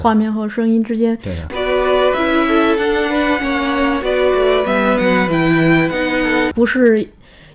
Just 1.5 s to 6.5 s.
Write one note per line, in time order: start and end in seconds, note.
1.50 2.12 B3
1.50 2.16 F#4
1.50 2.46 B4
1.50 2.13 D5
2.13 2.77 C#4
2.13 2.78 E4
2.13 2.76 E5
2.47 3.10 A4
2.77 3.39 D4
2.77 3.38 D4
2.77 4.02 F#5
3.10 3.41 B4
3.38 4.01 A#3
3.38 4.01 C#4
3.38 4.04 C#5
4.01 4.33 B3
4.01 4.63 F#4
4.01 6.22 B4
4.01 4.66 D5
4.33 4.65 A3
4.65 4.97 G3
4.65 5.27 B3
4.65 4.97 E5
4.97 5.27 F#3
4.97 5.29 F#5
5.27 5.90 E3
5.27 5.92 E4
5.27 5.89 G5
5.89 6.51 B3
5.89 6.51 D#4
5.89 6.51 F#5
6.22 6.51 A4